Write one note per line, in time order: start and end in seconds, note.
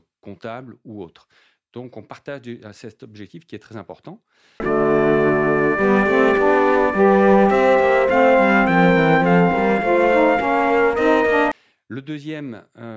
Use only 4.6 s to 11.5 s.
4.60 5.78 D3
4.60 5.77 A3
4.60 5.75 F#4
4.60 7.50 D5
5.75 6.06 G3
5.75 6.06 B3
5.75 6.90 G4
6.06 6.35 A3
6.06 6.36 C4
6.37 6.93 B3
6.37 6.94 D4
6.93 7.50 G3
6.93 8.08 G4
6.93 7.50 B4
7.50 7.79 C4
7.50 8.65 C5
7.50 8.07 E5
7.79 8.08 A#3
8.08 8.38 A3
8.08 9.81 C4
8.08 8.66 F5
8.38 8.67 G3
8.66 8.95 F3
8.66 9.23 A#4
8.66 9.24 G5
8.95 9.20 E3
9.20 9.49 F3
9.20 9.51 A4
9.20 10.95 F5
9.51 9.81 G3
9.51 9.80 A#4
9.81 10.38 A3
9.81 10.11 F4
9.81 10.38 C5
10.11 10.37 D#4
10.37 10.97 A#3
10.37 10.94 C#4
10.37 11.52 A#4
10.95 11.25 C4
10.95 11.26 D#4
10.95 11.52 D#5
11.25 11.52 A#3
11.25 11.52 D4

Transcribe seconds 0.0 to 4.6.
comptable ou autre. Donc, on partage cet objectif qui est très important.